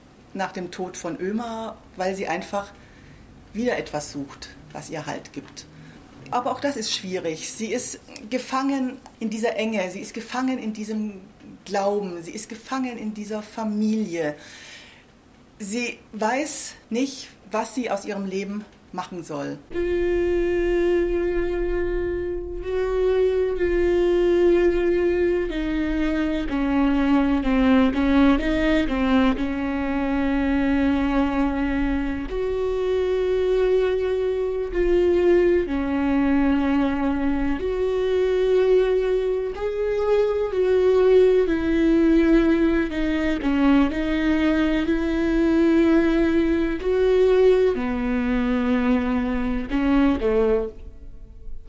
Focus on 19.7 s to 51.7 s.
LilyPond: \new Staff \with { instrumentName = "viola" } { \time 4/4 \tempo 4 = 62 f'2. fis'4 | f'2 dis'4 cis'4 | c'8 cis'8 dis'8 c'8 cis'2~ | cis'4 fis'2~ fis'8 f'8~ |
f'8 cis'2 fis'4.~ | fis'8 gis'4 fis'4 e'4. | dis'8 cis'8 dis'4 e'2 | fis'4 b2 cis'8 a8 | }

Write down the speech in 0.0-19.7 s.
nach dem Tod von Ömer, weil sie einfach wieder etwas sucht, was ihr Halt gibt. Aber auch das ist schwierig. Sie ist gefangen in dieser Enge, sie ist gefangen in diesem Glauben, sie ist gefangen in dieser Familie. Sie weiß nicht, was sie aus ihrem Leben machen soll.